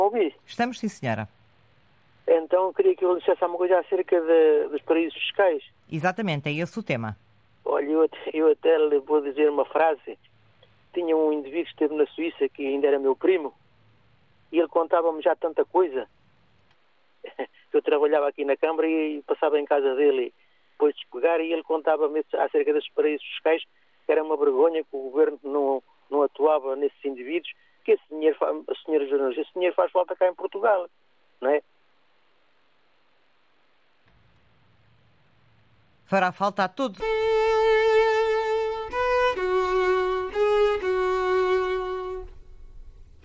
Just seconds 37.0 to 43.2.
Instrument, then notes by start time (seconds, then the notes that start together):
violin
37.00 A4
38.91 B4
39.36 F#4
40.33 G#4
40.81 F#4